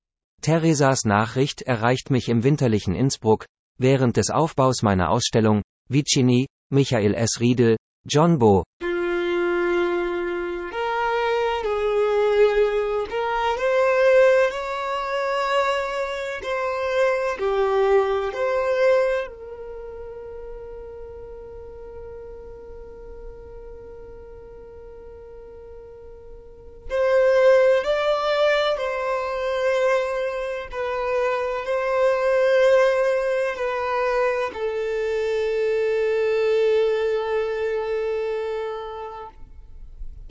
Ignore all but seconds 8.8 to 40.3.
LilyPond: \new Staff \with { instrumentName = "violin" } { \time 4/4 \tempo 4 = 63 f'2 ais'4 gis'4~ | gis'8 ais'8 c''4 cis''2 | c''4 g'4 c''4 ais'4~ | ais'1~ |
ais'2. c''4 | d''4 c''2 b'4 | c''2 b'4 a'4~ | a'1 | }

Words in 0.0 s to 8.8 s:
Theresas Nachricht erreicht mich im winterlichen Innsbruck, während des Aufbaus meiner Ausstellung, Vicini, Michael S. Riedel, John Bo,